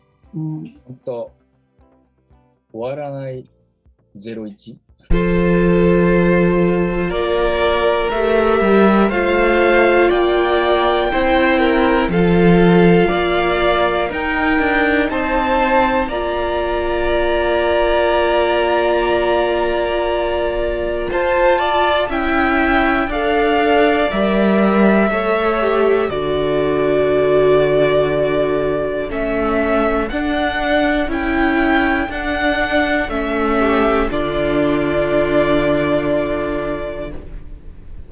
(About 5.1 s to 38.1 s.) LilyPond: <<
  \new Staff \with { instrumentName = "violin" } { \time 4/4 \tempo 4 = 60 c''2 d''4 e''4 | f''4 g''2 f''4~ | f''4 g''4 a''4 ais''4~ | ais''1 |
a''4 g''4 f''4 e''4~ | e''4 d''2. | e''4 fis''4 g''4 fis''4 | e''4 d''2. | }
  \new Staff \with { instrumentName = "violin" } { \time 4/4 a'2 ais'2 | c''4 d''4 c''8 ais'8 a'4 | d''4 ais'4 c''4 d''4~ | d''1 |
c''8 d''8 e''4 d''2 | cis''4 a'2.~ | a'1~ | a'8 g'8 f'2. | }
  \new Staff \with { instrumentName = "viola" } { \time 4/4 f'2. g'4 | f'2 e'4 f'4~ | f'4 dis'2 f'4~ | f'1~ |
f'4 e'4 a'4 ais'4 | a'8 g'8 fis'2. | cis'4 d'4 e'4 d'4 | cis'4 d'2. | }
  \new Staff \with { instrumentName = "cello" } { \time 4/4 f2 ais4 a8 g8 | a4 ais4 c'4 f4 | ais4 dis'8 d'8 c'4 ais4~ | ais1 |
f'4 cis'4 d'4 g4 | a4 d2. | a4 d'4 cis'4 d'4 | a4 d2. | }
>>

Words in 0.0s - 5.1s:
うん、うん、本当終わらない01